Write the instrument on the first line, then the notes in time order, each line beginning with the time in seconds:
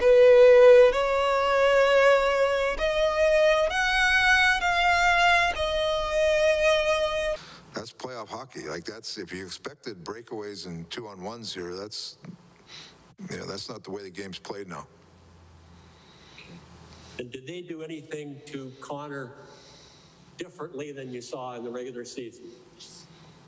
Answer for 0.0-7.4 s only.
violin
0.00 B4
0.92 C#5
2.78 D#5
3.70 F#5
4.60 F5
5.55 D#5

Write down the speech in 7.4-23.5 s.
that's playoff hockey. Like that's if you expected breakaways and two on ones here, that's You know, that's not the way the game's played now. And did they do anything to Connor differently than you saw in the regular season?